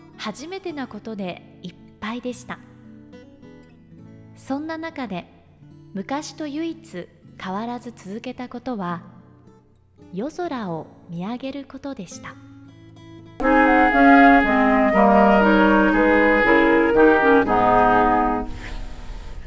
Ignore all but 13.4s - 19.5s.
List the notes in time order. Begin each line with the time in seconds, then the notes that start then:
13.40 C4 D#4 G#4 G#5
13.66 F#5
13.91 C#4 F5
14.43 G#3 C4 D#5
14.93 G3 A#3 A#4
15.40 D#4 C#5
15.92 G#3 G#4 B4
16.43 C#3 E4 A#4
16.93 D#3 D#4 G4
17.20 C#4
17.44 G#2 B3 D#4 G#4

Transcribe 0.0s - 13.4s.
初めてなことでいっぱいでした。そんな中で昔と唯一変わらず続けたことは夜空を見上げることでした。